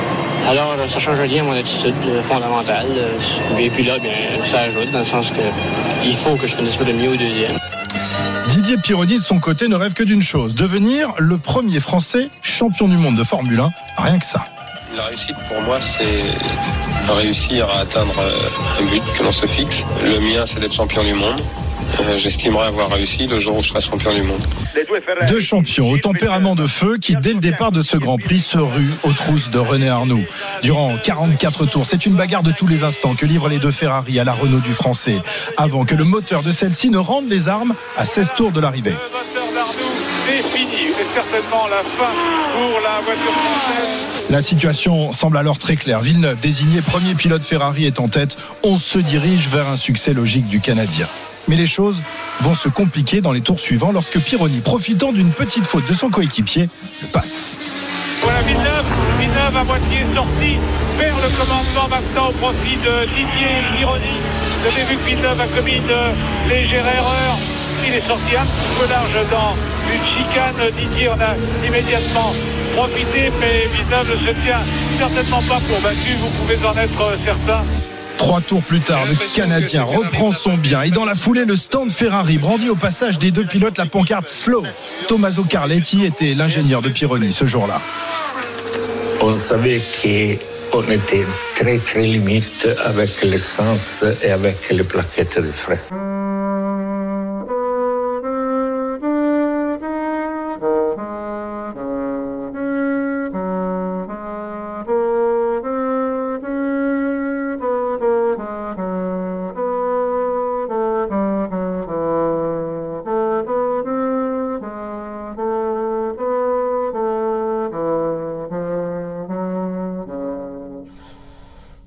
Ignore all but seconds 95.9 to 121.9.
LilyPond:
\new Staff \with { instrumentName = "bassoon" } { \time 4/4 \tempo 4 = 77 g2 b4 c'4 | d'4 dis'4 dis8 gis4 cis8~ | cis8 cis'4 fis4 gis4 ais8~ | ais8 c'4 cis'4. b8 ais8 |
gis8 fis4 b4. a8 g8 | fis8 e4. a8 b8 c'4 | gis4 a4 b4 a4 | e4 f4 fis4 cis4 | }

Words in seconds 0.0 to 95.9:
Alors, euh, ça change rien à mon attitude fondamentale. Et puis là, bien, ça ajoute dans le sens que il faut que je finisse le mieux au deuxième. Didier Pironi, de son côté, ne rêve que d'une chose, devenir le premier Français champion du monde de Formule 1, rien que ça. La réussite pour moi, c'est réussir à atteindre euh, un but que l'on se fixe. Le mien, c'est d'être champion du monde. euh, j'estimerai avoir réussi le jour où je serai champion du monde. Deux champions au tempérament de feu qui, dès le départ de ce Grand Prix, se ruent aux trousses de René Arnoux. Durant 44 tours, c'est une bagarre de tous les instants que livrent les deux Ferrari à la Renault du Français, avant que le moteur de celle-ci ne rende les armes à 16 tours de l'arrivée. C'est fini, c'est certainement la fin pour la voiture française. La situation semble alors très claire. Villeneuve, désigné premier pilote Ferrari, est en tête. On se dirige vers un succès logique du Canadien. Mais les choses vont se compliquer dans les tours suivants lorsque Pironi, profitant d'une petite faute de son coéquipier, le passe. Voilà Villeneuve, Villeneuve à moitié sorti vers le commandement maintenant au profit de Didier Pironi. Vous avez vu que a commis une légère erreur. Il est sorti un petit peu large dans une chicane. Didier en a immédiatement profité, mais ne se tient certainement pas pour battu. Vous pouvez en être certain. Trois tours plus tard, le Canadien reprend son bien et dans la foulée, le stand Ferrari brandit au passage des deux pilotes la pancarte Slow. Tommaso Carletti était l'ingénieur de Pironi ce jour-là. On savait qu'on était très très limite avec l'essence et avec les plaquettes de frein.